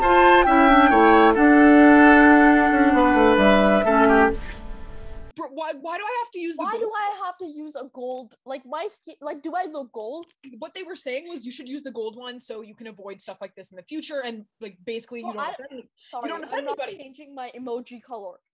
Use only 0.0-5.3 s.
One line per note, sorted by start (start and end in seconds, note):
0.00 0.46 F4
0.00 0.47 F4
0.00 0.45 C5
0.00 0.43 A5
0.43 0.90 C#4
0.43 0.69 E4
0.43 0.89 E5
0.43 1.33 G5
0.69 0.91 D4
0.89 1.35 A3
0.89 1.34 E4
0.89 1.33 C#5
1.33 3.82 D4
1.33 2.71 D4
1.33 2.91 A4
1.33 3.36 F#5
2.71 2.92 C#4
2.92 3.14 B3
2.92 3.84 B4
3.14 3.36 A3
3.36 3.82 G3
3.36 4.26 E5
3.84 4.30 A3
3.84 4.31 C#4
3.84 4.07 A4
4.08 4.30 G4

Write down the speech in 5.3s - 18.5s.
"Why? Why do I have to use the Why gold?" do I have to use a gold? Like my skin like do I look gold? what they were saying was you should use the gold one so you can avoid stuff like this in the future, and like basically you Well, don't. I- offend Sorry, don't I'm not anybody. changing my emoji color.